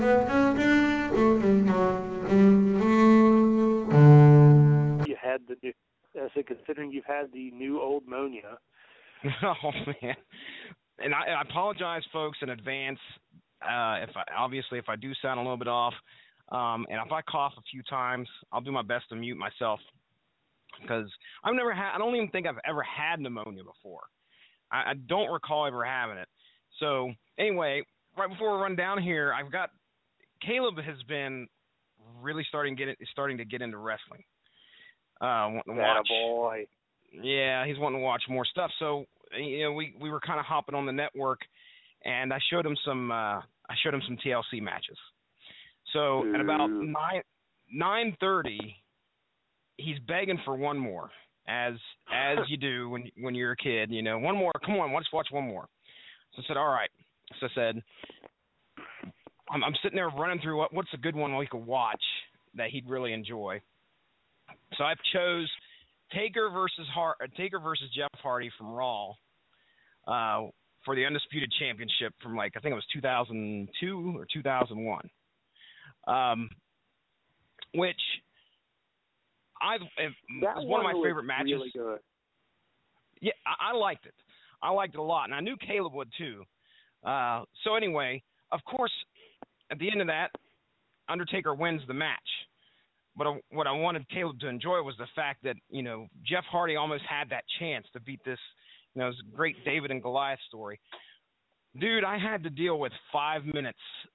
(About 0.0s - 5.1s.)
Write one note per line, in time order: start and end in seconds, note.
0.00 0.28 B3
0.28 0.56 C#4
0.56 1.12 D4
1.15 1.40 A3
1.40 1.68 G3
1.68 2.24 F#3
2.27 2.79 G3
2.79 3.91 A3
3.92 5.04 D3